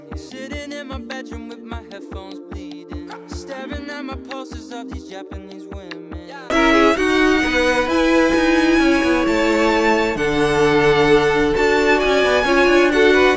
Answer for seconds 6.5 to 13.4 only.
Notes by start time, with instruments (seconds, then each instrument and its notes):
6.50 cello C#4, viola E4, violin A#4 E5
6.73 violin G#4
6.96 cello D#4, viola D#4, violin F#4 F#5
7.41 cello B3, violin B4
7.87 cello E4, viola E4, violin G#5
8.35 cello D#4
8.79 cello C#4, violin C#5
9.03 cello B3
9.26 cello A3, violin A5
10.15 cello D3, viola D4, violin A4 F#5
11.53 cello D4, viola F#4, violin A5
11.98 violin D5 G#5
12.05 cello C#4
12.25 cello B3
12.44 cello C#4, viola F4, violin C#5
12.66 cello D4
12.91 viola F#4, violin A4 F#5
13.13 violin B4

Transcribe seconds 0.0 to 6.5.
Sitting in my bedroom with my headphones bleeding. Staring at my posters of these Japanese women.